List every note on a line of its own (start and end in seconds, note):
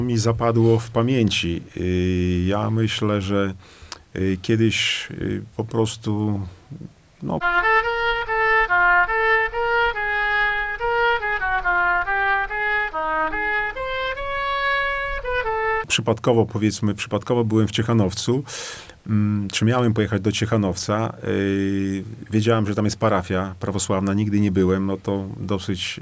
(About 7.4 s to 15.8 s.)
7.41 7.62 F4
7.62 7.82 A4
7.82 8.25 A#4
8.27 8.68 A4
8.68 9.07 F4
9.07 9.49 A4
9.52 9.94 A#4
9.94 10.78 G#4
10.79 11.20 A#4
11.20 11.39 G#4
11.39 11.61 F#4
11.63 12.05 F4
12.05 12.47 G4
12.49 12.91 G#4
12.92 13.30 D#4
13.30 13.73 G#4
13.75 14.15 C5
14.15 15.21 C#5
15.23 15.44 B4
15.44 15.84 A4